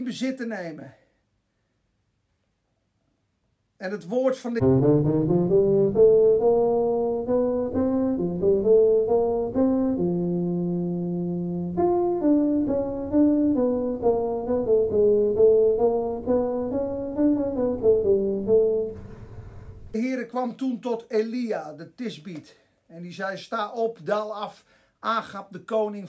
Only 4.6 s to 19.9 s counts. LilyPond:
\new Staff \with { instrumentName = "tuba" } { \time 4/4 \tempo 4 = 134 c8 d8 dis8 f8 g4 a4 | ais2 b4 c'4 | f8 g8 a4 ais4 c'4 | f1 |
f'4 d'4 cis'4 d'4 | b4 ais4 b8 a8 gis4 | a4 ais4 b4 cis'4 | d'8 cis'8 b8 a8 g4 a4 | }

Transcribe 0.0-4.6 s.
in bezit te nemen. En het woord van de